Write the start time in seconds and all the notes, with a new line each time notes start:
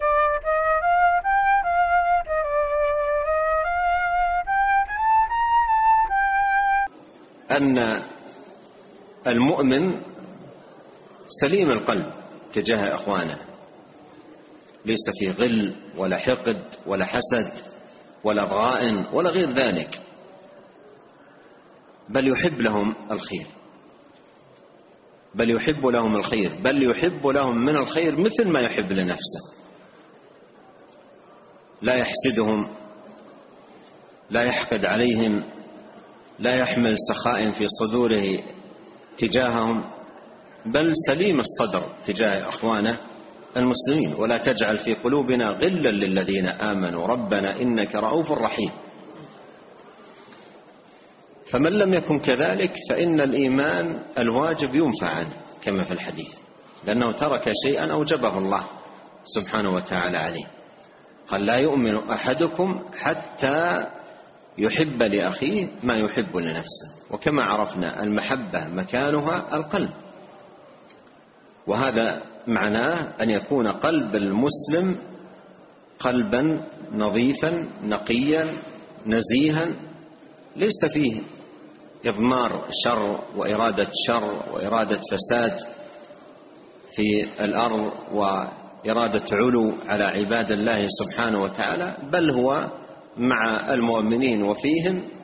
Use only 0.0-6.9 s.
0.00 D5
0.43 D#5
0.81 F5
1.23 G5
1.63 F5
2.26 D#5
2.43 D5
3.24 D#5
3.63 F5
4.46 G5
4.87 G#5
4.97 A5
5.28 A#5
5.67 A5
6.08 G5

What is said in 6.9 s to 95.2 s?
أن المؤمن سليم القلب تجاه إخوانه. ليس فيه غل ولا حقد ولا حسد ولا ضغائن ولا غير ذلك بل يحب لهم الخير. بل يحب لهم الخير بل يحب لهم من الخير مثل ما يحب لنفسه. لا يحسدهم لا يحقد عليهم لا يحمل سخاء في صدوره تجاههم بل سليم الصدر تجاه إخوانه المسلمين. ولا تجعل في قلوبنا غلا للذين آمنوا. ربنا إنك رؤوف رحيم. فمن لم يكن كذلك فإن الإيمان الواجب ينفع عنه كما في الحديث. لأنه ترك شيئا أوجبه الله سبحانه وتعالى عليه. قال لا يؤمن أحدكم حتى يحب لأخيه ما يحب لنفسه. وكما عرفنا المحبة مكانها القلب. وهذا معناه أن يكون قلب المسلم قلبا نظيفا نقيا نزيها. ليس فيه إضمار شر وإرادة شر وإرادة فساد في الأرض وإرادة علو على عباد الله سبحانه وتعالى بل هو مع المؤمنين وفيهم